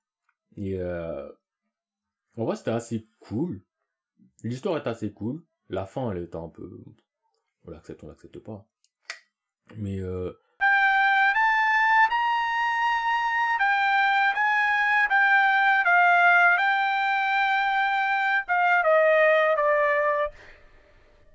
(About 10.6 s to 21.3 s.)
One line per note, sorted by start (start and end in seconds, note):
10.60 11.34 G5
11.34 12.09 A5
12.10 13.59 A#5
13.59 14.34 G5
14.34 15.09 G#5
15.09 15.84 G5
15.84 16.57 F5
16.57 18.45 G5
18.48 18.83 F5
18.83 19.56 D#5
19.56 20.31 D5